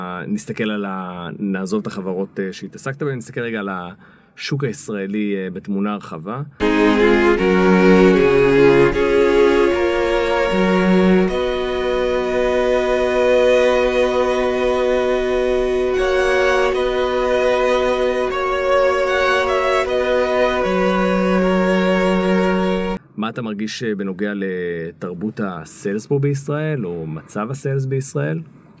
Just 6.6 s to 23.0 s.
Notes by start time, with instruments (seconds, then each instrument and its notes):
6.60 cello G#3, viola C4, violin D#4 G#4
6.99 violin F4
7.37 cello F#3, viola C#4, violin F#4 A#4
8.13 violin G#4
8.21 cello C#3
8.56 violin F4
8.93 cello C#4, viola F4, violin G#4 C#5
9.72 cello A#3, violin A#4
10.51 cello F#3, viola F#4
11.27 cello B3, violin B4 D#5
15.93 cello A#3, violin C#5 F#5
16.72 cello B3, violin B4 D#5
18.29 cello A#3, violin C#5
19.07 violin F#5
19.47 violin E5
19.85 cello B3, violin B4 D#5
20.63 cello F#3, violin C#5
21.41 violin A#4